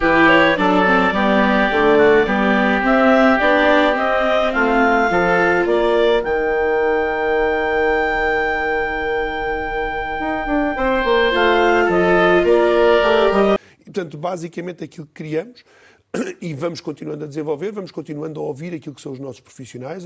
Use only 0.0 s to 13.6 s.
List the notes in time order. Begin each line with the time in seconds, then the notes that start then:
0.00 E3 E4 G4 B4
0.28 C#5
0.56 F#3 D4 A4 D5
0.85 C4
1.12 G3 B3 G4
1.71 D3 A3
1.97 F#4
2.26 G3 B3 G4
2.81 C4 E5
3.39 B3 D4 D5
3.93 C4 D#5
4.52 A3 F4 F5
5.09 F3 F4 A4
5.65 A#3 A#4 D5
6.22 D#3 D#4 G5
10.19 D#4
10.46 D4
10.76 C4 C5
11.04 A#3
11.31 A3 F4 F5
11.85 F3 A4 D#5
12.43 A#3 A#4 D5
13.01 A3 G4
13.31 G3 D#5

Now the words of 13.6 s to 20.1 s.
E, portanto, basicamente aquilo que criamos e vamos continuando a desenvolver, vamos continuando a ouvir aquilo que são os nossos profissionais,